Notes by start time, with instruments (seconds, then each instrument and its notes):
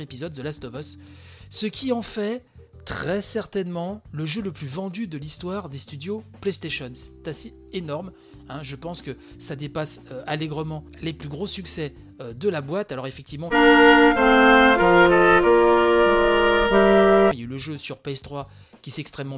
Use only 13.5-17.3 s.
13.50 bassoon A#3, clarinet D4, oboe A#4, flute F5
14.15 bassoon A3, clarinet C4, oboe C5
14.74 bassoon F3, clarinet F4, oboe A#4
15.09 oboe A4, flute D#5
15.41 bassoon A#3, oboe A#4, flute D5
16.05 bassoon G#3
16.69 bassoon G3, clarinet G4, flute E5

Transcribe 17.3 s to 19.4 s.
il y a eu le jeu sur PS3 qui s'est extrêmement